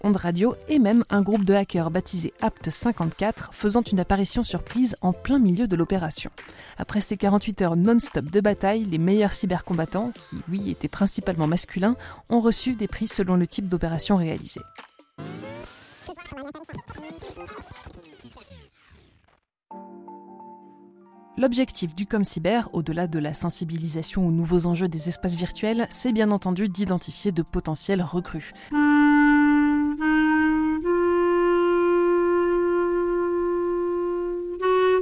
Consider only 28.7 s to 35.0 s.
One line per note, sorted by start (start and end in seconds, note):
28.71 29.97 D4
29.97 30.81 D#4
30.81 34.59 F4
34.59 35.02 F#4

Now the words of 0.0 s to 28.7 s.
ondes radio et même un groupe de hackers baptisé Apt54 faisant une apparition surprise en plein milieu de l'opération. Après ces 48 heures non-stop de bataille, les meilleurs cybercombattants, qui oui étaient principalement masculins, ont reçu des prix selon le type d'opération réalisée. L'objectif du ComCyber, au-delà de la sensibilisation aux nouveaux enjeux des espaces virtuels, c'est bien entendu d'identifier de potentiels recrues.